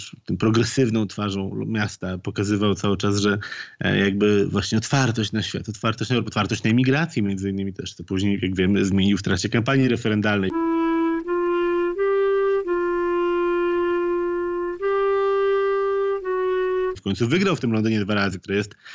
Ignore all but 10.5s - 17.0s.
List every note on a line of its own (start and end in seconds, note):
10.50 11.21 E4
11.24 11.94 F4
11.94 12.64 G4
12.64 14.78 F4
14.79 16.21 G4
16.21 16.93 F#4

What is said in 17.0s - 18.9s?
W końcu wygrał w tym Londynie dwa razy, które jest